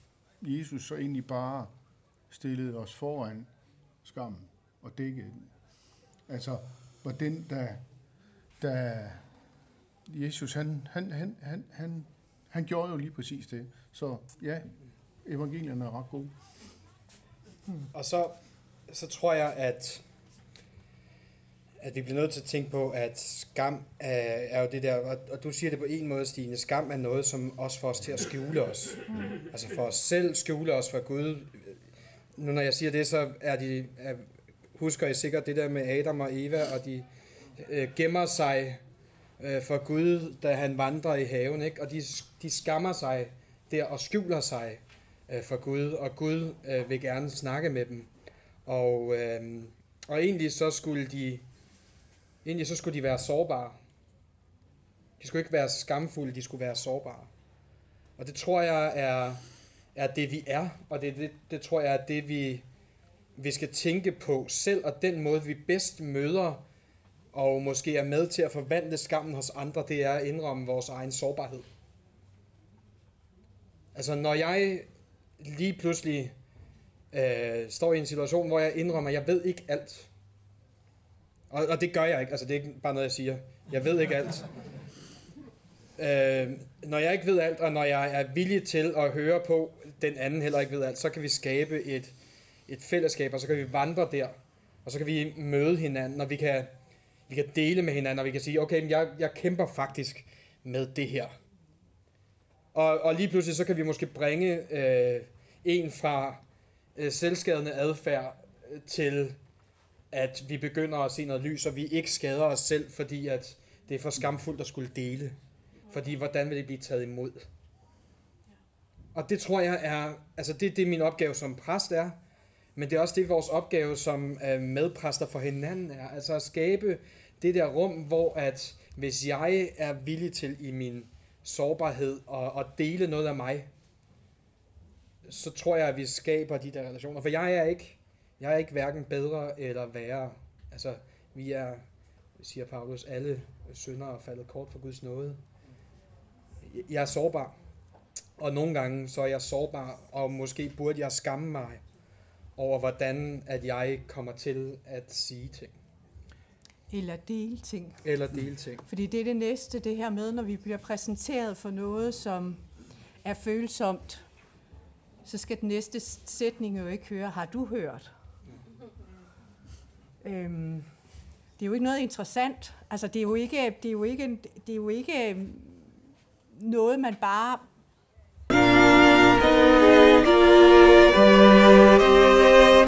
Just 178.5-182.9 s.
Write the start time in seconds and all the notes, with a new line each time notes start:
178.50 A#2 D4 A#4 F5
179.40 B3 D#4 D#5
179.79 G#4
180.24 A#3 F4 A#4 D5
181.12 G3 G4 B4
181.98 C4 C5 D#5